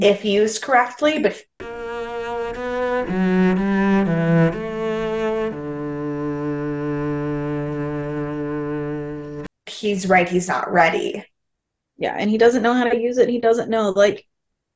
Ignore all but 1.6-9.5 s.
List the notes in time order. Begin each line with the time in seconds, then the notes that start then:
1.60 A#3
2.55 B3
3.09 F#3
3.57 G3
4.06 E3
4.52 A3
5.51 D3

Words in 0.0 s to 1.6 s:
if used correctly, but